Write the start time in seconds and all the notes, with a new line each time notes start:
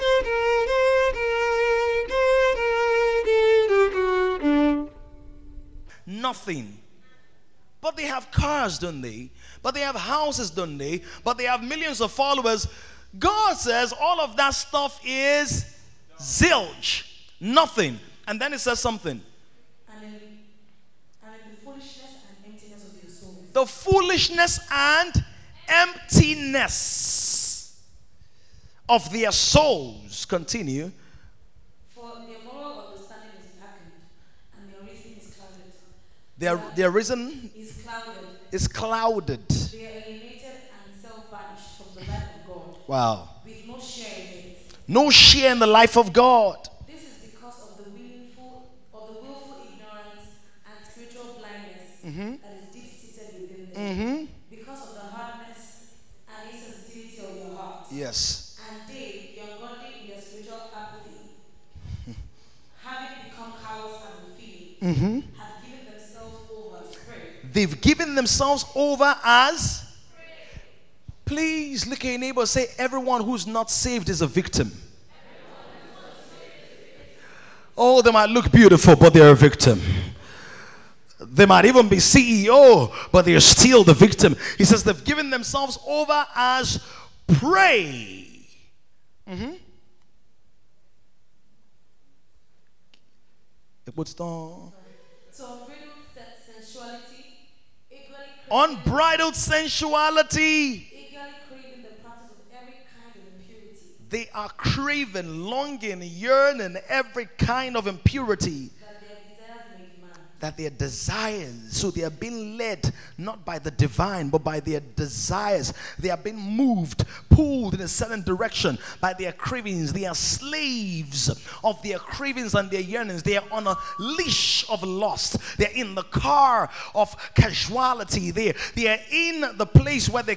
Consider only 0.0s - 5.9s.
0.00 C5
0.24 A#4
0.67 C5
1.13 A#4
2.09 C5
2.55 A#4
3.25 A4
3.68 G4
3.93 F#4
4.40 D4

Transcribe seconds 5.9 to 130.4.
Nothing. But they have cars, don't they? But they have houses, don't they? But they have millions of followers. God says all of that stuff is zilch, nothing. And then it says something. And in, and in the foolishness and emptiness of your souls. The foolishness and emptiness of their souls. Continue. For their moral understanding is darkened, and their reason is clouded. Their, their reason is clouded. Is clouded. They are alienated and self-banished from the life of God. Wow. With no share in it. No share in the life of God. This is because of the willful, of the willful ignorance and spiritual blindness, mm-hmm. that is deep seated within them because of the hardness and insensitivity of your heart. Yes. And they, the ungodly in their spiritual apathy, having become callous unfeeling, have given themselves over. They've given themselves over as. Please look at your neighbor say, everyone who's not saved is a victim. Oh, they might look beautiful, but they're a victim. They might even be CEO, but they're still the victim. He says they've given themselves over as prey. Mhm. What's the So unbridled se- sensuality, eagerly, cra- unbridled sensuality? eagerly craving the practice of every kind of impurity, They are craving, longing, yearning every kind of impurity that their desires may demand. That their desires, so they are being led not by the divine, but by their desires. They are being moved, pulled in a certain direction by their cravings. They are slaves of their cravings and their yearnings. They are on a leash of lust. They're in the car of casuality. They, they are in the place where they